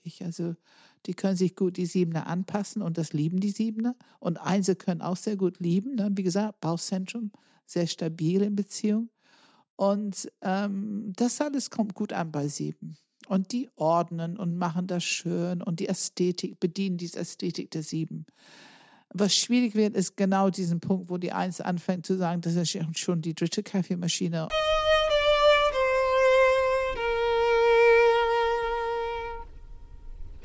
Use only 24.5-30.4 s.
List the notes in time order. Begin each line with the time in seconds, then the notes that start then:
24.50 D#5
25.09 D5
25.72 C5
26.95 A#4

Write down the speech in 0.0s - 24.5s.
ich. Also die können sich gut die Siebener anpassen und das lieben die Siebener. Und Einser können auch sehr gut lieben. Ne? Wie gesagt, Bauchzentrum, sehr stabil in Beziehung. Und ähm, das alles kommt gut an bei Sieben und die ordnen und machen das schön und die Ästhetik, bedienen diese Ästhetik der Sieben. Was schwierig wird, ist genau diesen Punkt, wo die Eins anfängt zu sagen, das ist schon die dritte Kaffeemaschine